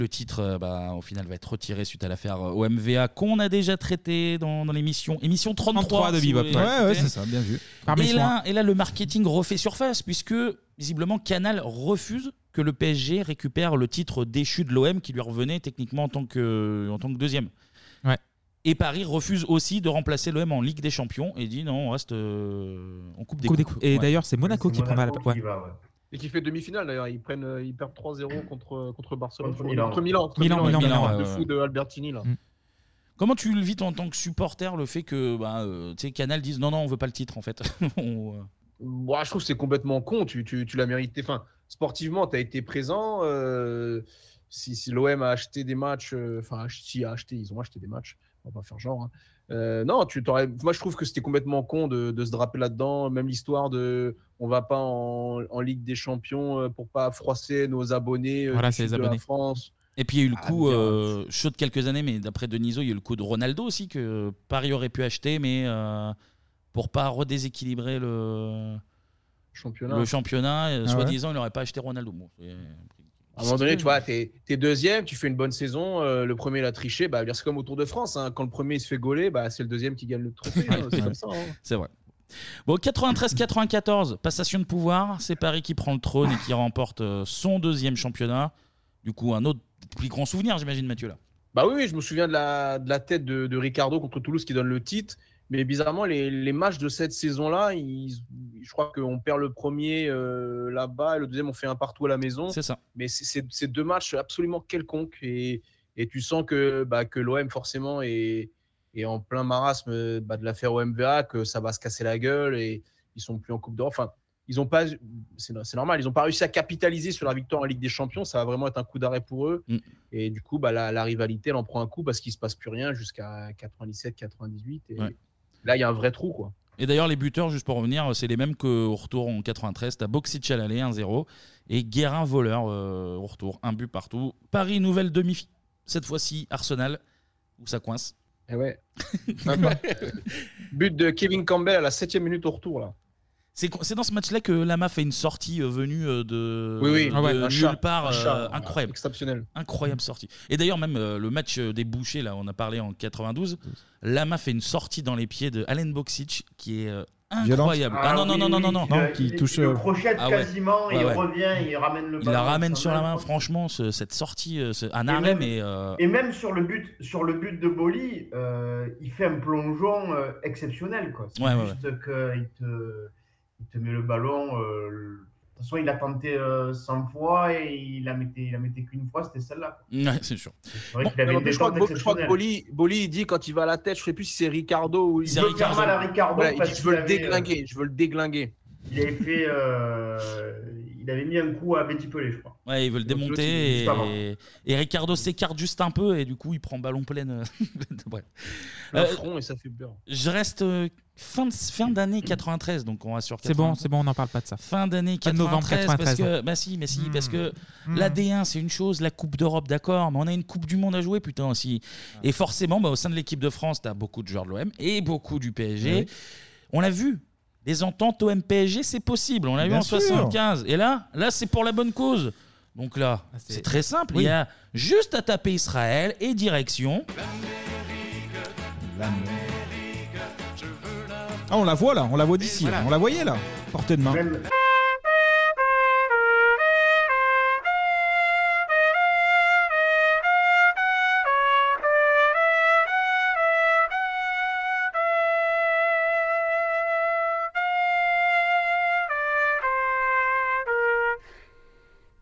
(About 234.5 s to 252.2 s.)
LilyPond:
\new Staff \with { instrumentName = "trumpet" } { \time 4/4 \tempo 4 = 115 c''4 dis''4 c''4 ais'4 | dis''4 c''4 f''2 | dis''8 f''4. dis''4 f''4 | fis''4 cis''4 d''4 e''4 |
fis''4 e''4 fis''2 | e''1~ | e''4 f''2. | d''4 c''2 ais'4 | }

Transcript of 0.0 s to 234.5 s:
Le titre, euh, bah, au final, va être retiré suite à l'affaire euh, OMVA qu'on a déjà traité dans, dans l'émission émission 33, 33 de si vous Bebop. voulez Ouais, ouais, écouter. c'est ça, bien vu. Par Et là, et là, le marketing refait surface puisque visiblement Canal refuse que le PSG récupère le titre déchu de l'OM qui lui revenait techniquement en tant que, en tant que deuxième. Et Paris refuse aussi de remplacer l'OM en Ligue des Champions et dit non, on reste euh, en Coupe des Coupe des Coupes. Coupes. Et Ouais. d'ailleurs, c'est Monaco qui la Monaco ouais. qui va, ouais. Et qui fait demi-finale d'ailleurs. Ils, prennent, euh, ils perdent 3-0 contre, contre Barcelone. Contre Milan. Contre Milan. contre Milan, Milan, le Milan, de ouais, fou ouais. de Albertini là. Comment tu le vis en tant que supporter le fait que bah, euh, tu sais, Canal dise non, non, on veut pas le titre en fait On, euh, Moi, je trouve que c'est complètement con. Tu, tu, tu l'as mérité. Enfin, sportivement, tu as été présent. euh, si si l'OM a acheté des matchs, euh, enfin, ach- si a acheté, ils ont acheté des matchs. On va pas faire genre. hein. Euh, non, tu t'aurais. Moi, je trouve que c'était complètement con de, de se draper là-dedans. Même l'histoire de, on va pas en, en Ligue des Champions euh, pour pas froisser nos abonnés. euh, Voilà, c'est les de la abonnés. France. Et puis il y a eu le Ah, coup euh, chaud de quelques années, mais d'après Deniso, il y a eu le coup de Ronaldo aussi que Paris aurait pu acheter, mais euh, pour pas redéséquilibrer le Championnat. le championnat, euh, Ah soi-disant, il n'aurait pas acheté Ronaldo. Bon, c'est- À un moment donné, tu vois, t'es es deuxième, tu fais une bonne saison, euh, le premier l'a triché, bah, c'est comme au Tour de France. hein. Quand le premier il se fait gauler, bah, c'est le deuxième qui gagne le trophée. hein. C'est comme ça. hein. C'est vrai. Bon, 93-94, passation de pouvoir, c'est Paris qui prend le trône et qui remporte euh, son deuxième championnat. Du coup, un autre plus grand souvenir, j'imagine, Mathieu, là. Bah oui, oui, je me souviens de la, de la tête de, de Ricardo contre Toulouse qui donne le titre. Mais bizarrement, les, les matchs de cette saison-là, ils- je crois qu'on perd le premier euh, là-bas et le deuxième, on fait un partout à la maison. C'est ça. Mais c'est- deux matchs absolument quelconques. Et, et tu sens que, bah, que l'OM, forcément, est, est en plein marasme bah, de l'affaire OMVA, que ça va se casser la gueule et ils sont plus en Coupe d'Europe. Enfin, ils ont pas, c'est normal, ils n'ont pas réussi à capitaliser sur la victoire en Ligue des Champions. Ça va vraiment être un coup d'arrêt pour eux. Et du coup, bah, la, la rivalité, elle en prend un coup parce qu'il se passe plus rien jusqu'à 97-98. Et Ouais. Là, il y a un vrai trou, quoi. Et d'ailleurs, les buteurs, juste pour revenir, c'est les mêmes qu'au retour en 93. T'as Boxic à l'aller, 1-0. Et Guérin voleur euh, au retour, un but partout. Paris, nouvelle demi Cette fois-ci, Arsenal, où ça coince. Et ouais. But de Kevin Campbell à la 7 minute au retour, là. C'est c'est dans ce match-là que Lama fait une sortie euh, venue euh, de, Oui, oui. de Ah ouais, un nulle chat, part. un euh, chat, incroyable. Exceptionnel. Incroyable sortie. Et d'ailleurs, même euh, le match euh, des bouchers, là, on a parlé en 92. Lama fait une sortie dans les pieds de Allen Boxic qui est euh, incroyable. Ah, non, non, non, non, non, non. il, il le crochette Ah ouais. quasiment, Ouais, il ouais. revient, il ramène le Il ballon. la ramène sur la main, franchement, ce- cette sortie, euh, ce- un Et arrêt, même- mais. euh, Et même sur le but, sur le but de Boli, euh, il fait un plongeon euh, exceptionnel. quoi. C'est Ouais, ouais, juste qu'il te, il te met le ballon. euh, De toute façon, il a tenté euh, 100 fois et il la mettait, il la mettait qu'une fois, c'était celle-là. Ouais, c'est sûr. C'est vrai avait je crois que, je crois que. Boli, Boli, il dit quand il va à la tête, je sais plus si c'est Ricardo ou il C'est veut Ricardo. faire mal à Ricardo Voilà, il dit je qu'il veux le avait, euh, déglinguer, je veux le déglinguer. Il avait fait, euh, il avait mis un coup à Betty Pelé, je crois. Ouais, ils veulent l'autre, démonter et, et Ricardo s'écarte juste un peu et du coup il prend ballon plein. Bref. Plein Euh, front et ça fait peur. je reste euh, fin, de- fin d'année 93, donc on va sur C'est bon, 93. c'est bon, on n'en parle pas de ça. Fin d'année Fin de novembre 93, parce 93. que bah si, mais si, Hmm. parce que Hmm. la D1 c'est une chose, la Coupe d'Europe d'accord, mais on a une Coupe du Monde à jouer putain aussi. Et forcément, bah, au sein de l'équipe de France, t'as beaucoup de joueurs de l'OM et beaucoup du PSG. Oui. On l'a vu. Les ententes OM PSG, c'est possible. On l'a vu Bien en sûr. 75. Et là, là c'est pour la bonne cause. Donc là, c'est très simple. Oui. Il y a juste à taper Israël et direction. Ah, on la voit là, on la voit d'ici, là. on la voyait là, portée de main.